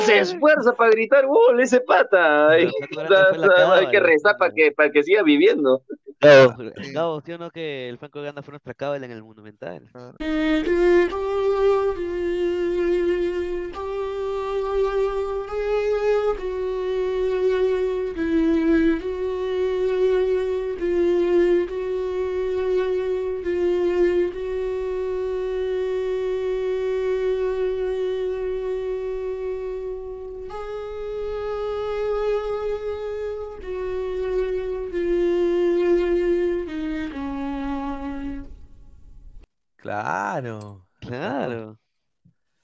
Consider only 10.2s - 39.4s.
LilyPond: \new Staff \with { instrumentName = "viola" } { \time 4/4 \tempo 4 = 68 dis'8 f'8 g'4 f'2 | g'2 gis'4 fis'4~ | fis'4 e'4 fis'2 | f'4 fis'2 f'4 |
fis'1~ | fis'2. gis'4~ | gis'2~ gis'8 fis'4. | f'2 dis'8 cis'4. | }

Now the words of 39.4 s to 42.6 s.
Claro. Claro.